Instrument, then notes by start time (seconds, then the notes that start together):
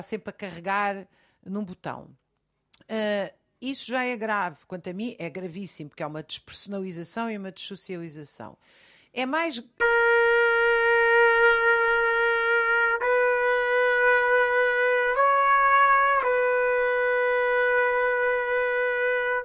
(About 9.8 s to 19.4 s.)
trumpet
9.80 A#4
13.01 B4
15.15 C#5
16.23 B4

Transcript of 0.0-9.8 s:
sempre a carregar num botão. Uh, isso já é grave, quanto a mim é gravíssimo, porque é uma despersonalização e uma dessocialização. É mais